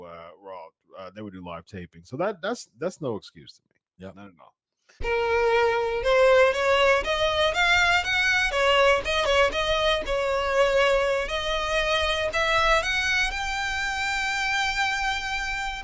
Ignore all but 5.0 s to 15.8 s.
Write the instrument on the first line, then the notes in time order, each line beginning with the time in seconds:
violin
5.02 A#4
6.03 C5
6.53 C#5
7.04 D#5
7.54 F5
8.04 F#5
8.51 C#5
9.05 D#5
9.25 C#5
9.51 D#5
10.06 C#5
11.28 D#5
12.33 E5
12.82 F#5
13.30 G5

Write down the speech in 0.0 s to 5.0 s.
uh, raw. Uh, they would do live taping. So that that's that's no excuse to me. Yeah, not at all.